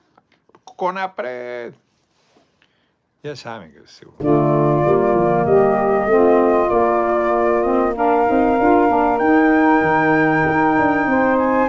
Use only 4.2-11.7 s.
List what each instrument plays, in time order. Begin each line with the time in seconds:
4.20 tuba D3, saxophone A3 F4, flute D5
4.83 tuba G3, saxophone A#3
5.14 tuba F3
5.45 tuba G3, saxophone G4, flute D#5
6.06 tuba A3, saxophone C4 F4
6.67 saxophone A#3, tuba A#3, flute D5
7.61 saxophone C4, flute D#5
7.94 saxophone D4 A#4, flute F5
8.26 tuba C4, saxophone D#4
8.59 tuba D4, saxophone F4
8.87 tuba A#3, saxophone D4
9.18 tuba D#4, saxophone D#4, flute G5
9.81 tuba D#3
10.46 tuba D#4
10.78 tuba D4
11.06 tuba C4, saxophone C5
11.38 flute G#5